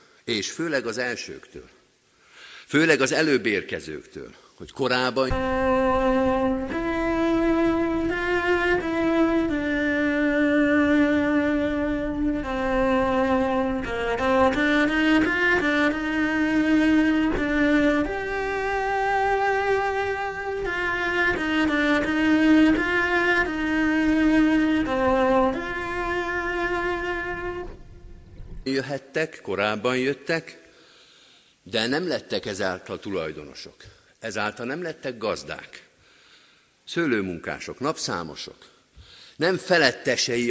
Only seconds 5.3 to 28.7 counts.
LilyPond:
\new Staff \with { instrumentName = "cello" } { \time 4/4 \tempo 4 = 86 c'2 e'2 | f'4 e'4 d'2~ | d'2~ d'16 c'4.~ c'16~ | c'16 ais8 c'8 d'8 dis'8 f'8 d'8 dis'8.~ |
dis'4~ dis'16 d'4 g'4.~ g'16~ | g'2 f'4 dis'8 d'8 | dis'4 f'4 dis'2 | c'4 f'2. | }